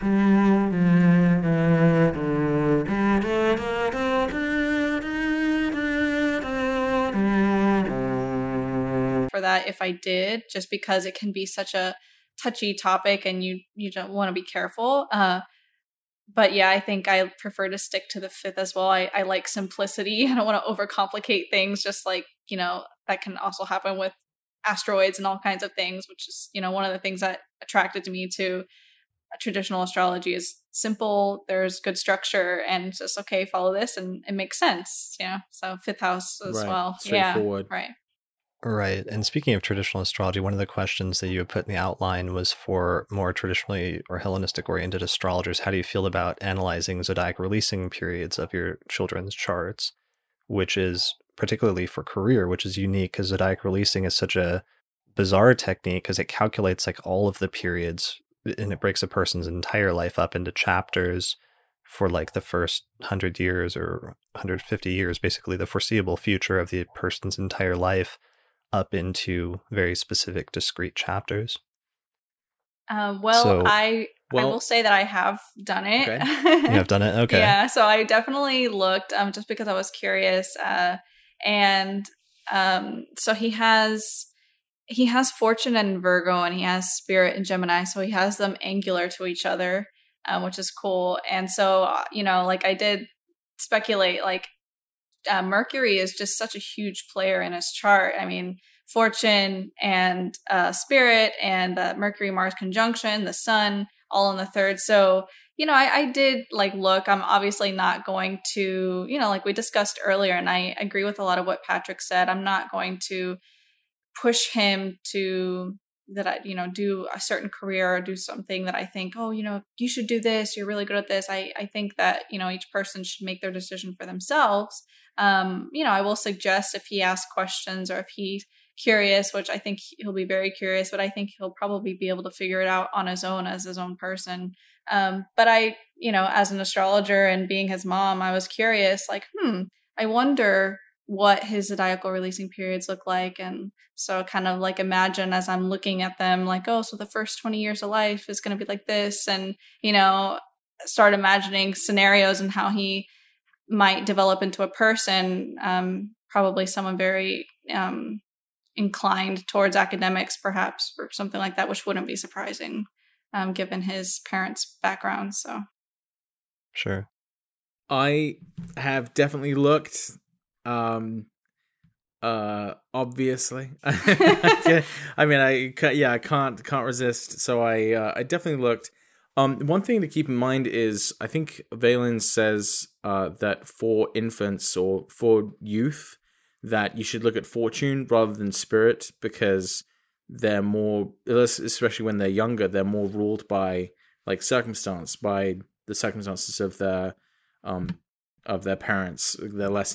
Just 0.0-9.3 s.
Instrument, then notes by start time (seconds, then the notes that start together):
cello
0.01 G3
0.71 F3
1.42 E3
2.14 D3
2.88 G3
3.22 A3
3.57 A#3
3.93 C4
4.31 D4
5.02 D#4
5.72 D4
6.42 C4
7.13 G3
7.88 C3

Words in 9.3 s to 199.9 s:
for that if I did, just because it can be such a touchy topic and you you don't want to be careful. Uh, but yeah, I think I prefer to stick to the fifth as well. I, I like simplicity. I don't want to overcomplicate things, just like, you know, that can also happen with asteroids and all kinds of things, which is, you know, one of the things that attracted me to traditional astrology is simple, there's good structure, and just, okay, follow this and it makes sense. Yeah. So fifth house as Right. well. Yeah. Straightforward. Right. Right. And speaking of traditional astrology, one of the questions that you had put in the outline was for more traditionally or Hellenistic oriented astrologers. How do you feel about analyzing zodiac releasing periods of your children's charts, which is particularly for career, which is unique because zodiac releasing is such a bizarre technique because it calculates like all of the periods and it breaks a person's entire life up into chapters for like the first 100 years or 150 years, basically the foreseeable future of the person's entire life up into very specific discrete chapters. Um, well, So- I I will say that I have done it. Okay. You have done it? Okay. Yeah, so I definitely looked um, just because I was curious, uh, and um, so he has he has fortune in Virgo and he has spirit in Gemini, so he has them angular to each other, um, which is cool. And so uh, you know, like I did speculate, like uh, Mercury is just such a huge player in his chart. I mean, fortune and uh, spirit and the Mercury Mars conjunction, the Sun all in the third. So you know, I, I did like look. I'm obviously not going to, you know, like we discussed earlier, and I agree with a lot of what Patrick said. I'm not going to push him to that I, you know, do a certain career or do something that I think, oh, you know, you should do this. You're really good at this. I, I think that, you know, each person should make their decision for themselves. Um, you know, I will suggest if he asks questions or if he's curious, which I think he'll be very curious, but I think he'll probably be able to figure it out on his own as his own person. Um, but I, you know, as an astrologer and being his mom, I was curious, like, hmm, I wonder what his zodiacal releasing periods look like. And so kind of like imagine as I'm looking at them, like, oh, so the first 20 years of life is going to be like this. And, you know, start imagining scenarios and how he might develop into a person, um, probably someone very um, inclined towards academics, perhaps, or something like that, which wouldn't be surprising um, given his parents' background. So, Sure. I have definitely looked. Um, uh, obviously, I mean, I yeah, I can't can't resist. So I uh, I definitely looked. Um, one thing to keep in mind is I think Valens says uh, that for infants or for youth that you should look at fortune rather than spirit because they're more, especially when they're younger, they're more ruled by like circumstance, by the circumstances of their um of their parents. They're less